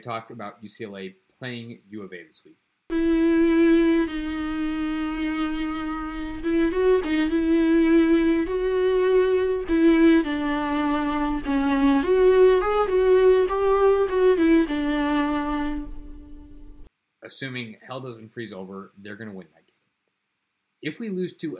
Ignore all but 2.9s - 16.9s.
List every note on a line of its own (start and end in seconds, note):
2.90 4.07 E4
4.07 6.42 D#4
6.43 6.71 E4
6.71 7.01 F#4
7.04 7.29 D#4
7.29 8.46 E4
8.46 9.64 F#4
9.68 10.24 E4
10.24 11.41 D4
11.45 12.03 C#4
12.03 12.61 F#4
12.61 12.87 G#4
12.87 13.46 F#4
13.48 14.07 G4
14.09 14.37 F#4
14.37 14.66 E4
14.67 15.85 D4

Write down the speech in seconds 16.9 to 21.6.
Assuming hell doesn't freeze over, they're going to win that game. If we lose to